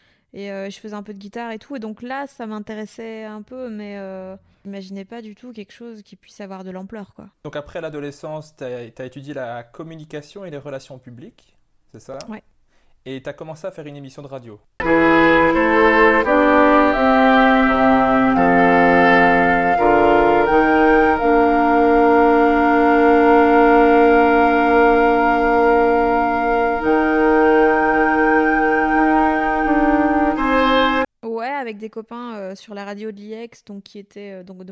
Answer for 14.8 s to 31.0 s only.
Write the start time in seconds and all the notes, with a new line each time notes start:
14.80 E3 E4 G#4 B4
15.54 A3 A4 C5
16.23 B3 D4 G4 D5
16.92 C4 E5
17.66 C3
18.34 F3 A4 F5
19.77 D3 F4 A#4
20.46 D#3 D#4 G5
21.18 A#3 D4 F5
26.79 D#3 D#4 G5
28.93 D#4
29.65 D4
30.36 C4 C5 G#5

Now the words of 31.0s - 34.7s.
Ouais, avec des copains euh, sur la radio de l'IEX, donc qui était euh, de